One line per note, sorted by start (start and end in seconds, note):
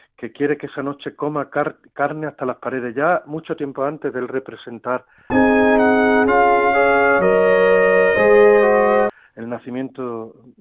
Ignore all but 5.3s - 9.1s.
5.30 6.25 C4
5.30 6.27 D#4
5.30 6.73 G#4
5.30 5.78 G#5
5.78 6.26 F#5
6.25 7.18 C#4
6.25 6.73 F4
6.25 7.21 F5
6.73 7.21 G#4
6.73 8.14 C#5
7.18 8.14 F#3
7.18 8.16 A#4
7.18 9.10 D#5
8.14 9.10 G#3
8.14 8.62 G#4
8.14 9.09 C5
8.62 9.09 F#4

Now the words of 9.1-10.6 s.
el nacimiento